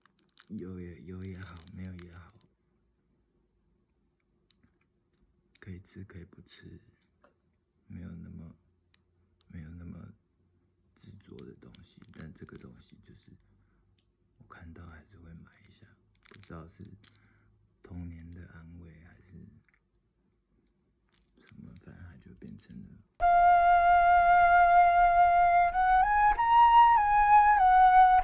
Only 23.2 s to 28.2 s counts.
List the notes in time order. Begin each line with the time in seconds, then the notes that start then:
23.20 F5
25.72 F#5
26.02 G#5
26.37 A#5
26.97 G#5
27.58 F#5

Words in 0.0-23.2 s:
有也有也好，没有也好，可以吃可以不吃，没有那么没有那么执着的东西。但这个东西就是我看到还是会买一下，不知道是童年的安慰还是什么，反正它就变成了